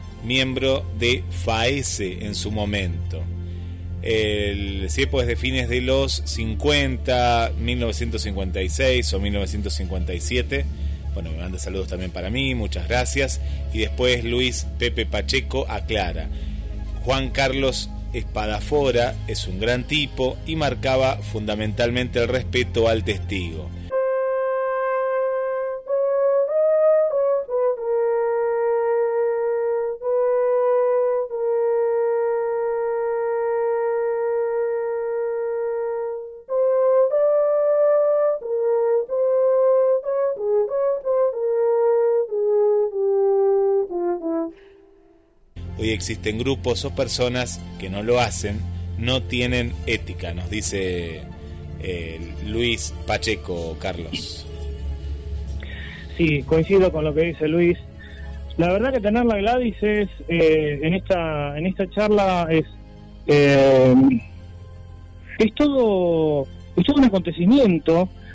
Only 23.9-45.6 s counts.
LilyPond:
\new Staff \with { instrumentName = "horn" } { \time 4/4 \tempo 4 = 93 c''2. cis''4 | dis''4 cis''8 b'8 ais'2~ | ais'4. b'2 ais'8~ | ais'1~ |
ais'2.~ ais'8 c''8~ | c''8 d''2 ais'4 c''8~ | c''4 cis''8 gis'8 cis''8 c''8 ais'4~ | ais'8 gis'4 g'4. f'8 e'8 | }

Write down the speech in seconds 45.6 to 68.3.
Hoy existen grupos o personas que no lo hacen, no tienen ética, nos dice eh, Luis Pacheco, Carlos. Sí, coincido con lo que dice Luis. La verdad que tener la Gladys es, eh, en esta en esta charla es eh, es todo es todo un acontecimiento